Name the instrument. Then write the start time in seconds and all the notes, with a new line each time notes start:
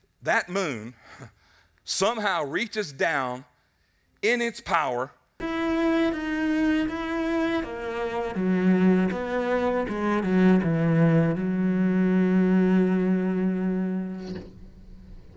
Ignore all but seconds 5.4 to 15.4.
cello
5.40 E4
6.12 D#4
6.88 E4
7.63 A#3
8.35 F#3
9.11 B3
9.88 G#3
10.23 F#3
10.63 E3
11.35 F#3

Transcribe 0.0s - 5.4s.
that moon somehow reaches down in its power